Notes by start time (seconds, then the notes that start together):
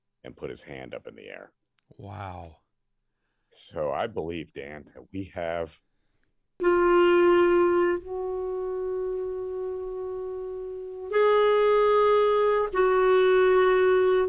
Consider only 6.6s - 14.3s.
6.60 F4
7.98 F#4
11.10 G#4
12.73 F#4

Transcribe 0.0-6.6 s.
and put his hand up in the air. Wow. So I believe, Dan, that we have